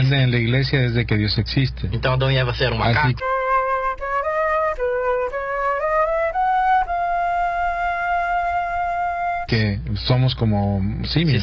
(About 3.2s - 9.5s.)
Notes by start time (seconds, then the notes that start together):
3.20 C5
3.99 C#5
4.22 D#5
4.77 B4
5.31 C#5
5.79 D#5
6.05 E5
6.32 F#5
6.86 F5